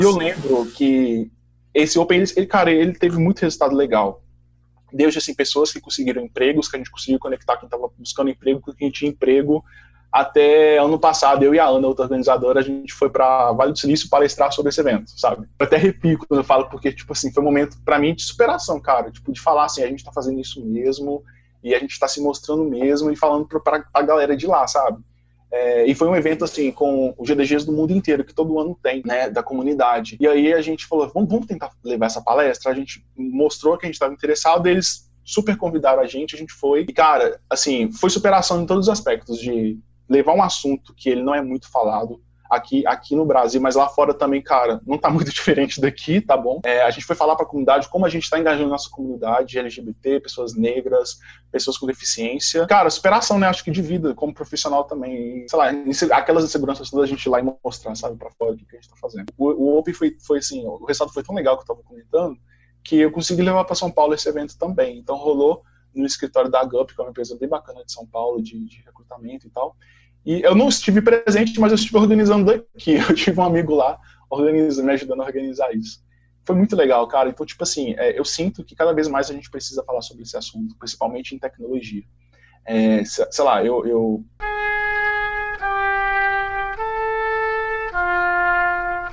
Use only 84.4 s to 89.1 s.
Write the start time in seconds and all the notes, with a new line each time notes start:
84.40 G#4
85.59 G4
86.77 A4
87.92 F4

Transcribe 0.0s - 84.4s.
E eu lembro que esse Open, ele, cara, ele teve muito resultado legal. Desde assim, pessoas que conseguiram empregos, que a gente conseguiu conectar quem estava buscando emprego com quem tinha emprego, até ano passado, eu e a Ana, outra organizadora, a gente foi para Vale do Silício palestrar sobre esse evento, sabe? Eu até arrepio quando eu falo, porque, tipo assim, foi um momento, para mim, de superação, cara. Tipo, de falar assim, a gente tá fazendo isso mesmo, e a gente tá se mostrando mesmo, e falando pra, pra galera de lá, sabe? É, e foi um evento, assim, com os GDGs do mundo inteiro, que todo ano tem, né, da comunidade. E aí a gente falou, vamos, vamos tentar levar essa palestra? A gente mostrou que a gente estava interessado, eles super convidaram a gente, a gente foi. E, cara, assim, foi superação em todos os aspectos, de levar um assunto que ele não é muito falado aqui, aqui no Brasil, mas lá fora também, cara, não tá muito diferente daqui, tá bom? É, a gente foi falar para a comunidade como a gente está engajando nossa comunidade LGBT, pessoas negras, pessoas com deficiência. Cara, superação, né? Acho que de vida, como profissional também. sei lá, aquelas inseguranças todas a gente ir lá e mostrar, sabe, para fora o que a gente tá fazendo. O, o Open foi, foi assim, o resultado foi tão legal que eu tava comentando, que eu consegui levar para São Paulo esse evento também. Então rolou no escritório da GUP, que é uma empresa bem bacana de São Paulo, de, de recrutamento e tal. E eu não estive presente, mas eu estive organizando daqui. Eu tive um amigo lá organizando, me ajudando a organizar isso. Foi muito legal, cara. Então, tipo assim, é, eu sinto que cada vez mais a gente precisa falar sobre esse assunto, principalmente em tecnologia. É, sei lá, eu, eu